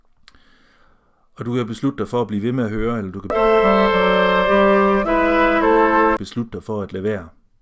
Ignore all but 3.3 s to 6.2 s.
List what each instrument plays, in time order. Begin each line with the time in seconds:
3.30 bassoon A3, clarinet A4, oboe C5, flute E5
3.62 bassoon G3
3.91 bassoon F#3, flute D5
4.46 bassoon G3, clarinet G4
5.04 bassoon G#3, clarinet E4, oboe B4, flute E5
5.61 bassoon A3, oboe A4, flute C5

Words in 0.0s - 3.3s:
Og du kan beslutte dig for at blive ved med at høre, eller du kan